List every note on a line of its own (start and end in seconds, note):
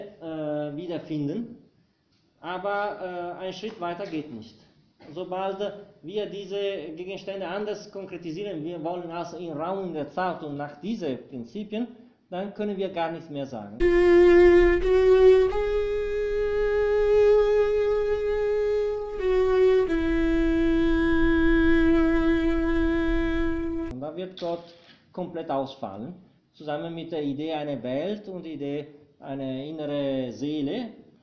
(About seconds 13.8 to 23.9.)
13.80 14.81 F4
14.81 15.49 F#4
15.50 19.19 G#4
19.19 19.86 F#4
19.88 23.91 E4